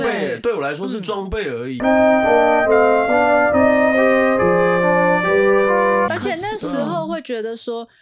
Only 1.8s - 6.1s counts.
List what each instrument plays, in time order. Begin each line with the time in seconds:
1.80 tuba C4, trombone D#4, horn D#5, trumpet G5
2.22 tuba A#3, trombone D4
2.65 tuba A3, trombone C4, trumpet F5
3.07 tuba B3, trombone D4, horn D5
3.51 tuba C4, trombone D#4, trumpet D#5
3.92 trombone G4, horn C5
4.38 tuba F3, trombone G#4, trumpet D5
4.81 trombone D4
5.23 tuba G3, trombone G4, horn B4
5.67 trombone F4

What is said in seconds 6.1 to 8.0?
而且那时候会觉得说，